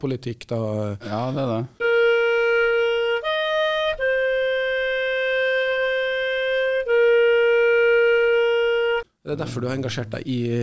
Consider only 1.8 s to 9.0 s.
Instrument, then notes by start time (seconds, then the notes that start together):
clarinet
1.80 A#4
3.22 D#5
3.98 C5
6.86 A#4